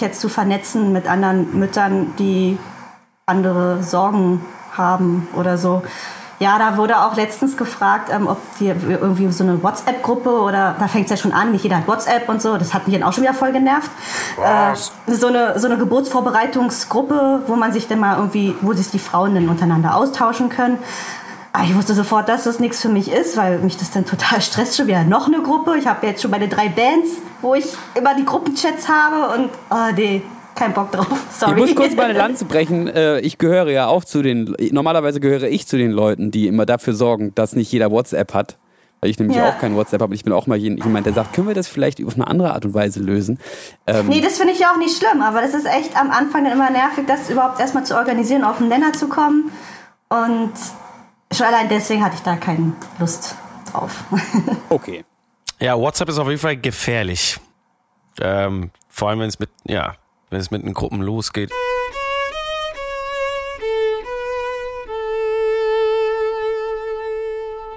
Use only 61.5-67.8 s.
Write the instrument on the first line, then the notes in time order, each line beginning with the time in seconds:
violin
61.50 B4
61.92 C#5
62.31 D#5
62.75 C#5
63.60 A4
64.04 B4
64.86 A4